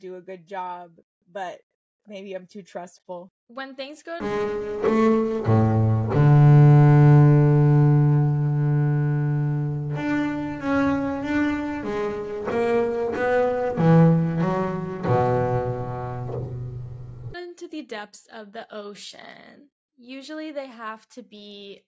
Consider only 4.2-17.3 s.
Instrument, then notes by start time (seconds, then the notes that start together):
double bass
4.20 G#3
4.86 A3
5.46 A2
6.13 D3
9.96 D4
10.60 C#4
11.23 D4
11.83 G#3
12.50 A#3
13.15 B3
13.78 E3
14.41 F#3
15.06 B2